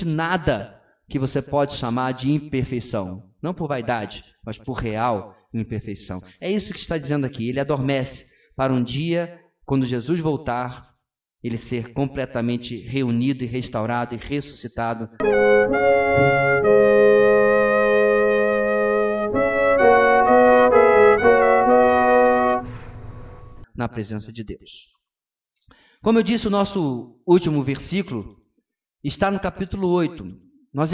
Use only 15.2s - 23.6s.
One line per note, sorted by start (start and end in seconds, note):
15.20 15.67 G#3
15.20 19.78 G#4
15.20 15.70 C5
15.20 15.32 G#5
15.32 15.67 F#5
15.68 16.15 C#4
15.68 16.63 C#5
15.68 16.63 F5
16.16 16.62 C#3
16.62 19.32 G#3
16.62 19.32 C5
16.62 19.32 D#5
19.32 19.80 C#4
19.32 20.25 C#5
19.32 19.77 E5
19.77 20.27 A#3
19.77 20.71 F#4
19.77 20.24 F#5
20.25 20.70 B3
20.25 21.19 B4
20.25 20.72 D#5
20.70 20.94 A#3
20.70 21.18 G#4
20.70 21.17 E5
20.94 21.17 G#3
21.17 21.65 A#3
21.17 21.66 C#5
21.17 21.41 F#5
21.23 22.64 F#4
21.41 21.64 E5
21.65 22.58 B3
21.65 22.60 B4
21.65 22.62 D#5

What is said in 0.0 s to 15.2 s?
nada que você pode chamar de imperfeição. Não por vaidade, mas por real imperfeição. É isso que está dizendo aqui. Ele adormece para um dia, quando Jesus voltar, ele ser completamente reunido e restaurado e ressuscitado